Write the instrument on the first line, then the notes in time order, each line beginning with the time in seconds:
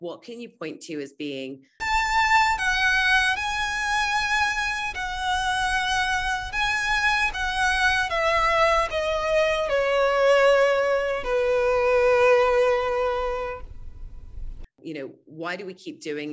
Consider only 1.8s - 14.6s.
violin
1.80 A5
2.58 F#5
3.36 G#5
4.94 F#5
6.52 G#5
7.33 F#5
8.09 E5
8.90 D#5
9.68 C#5
11.23 B4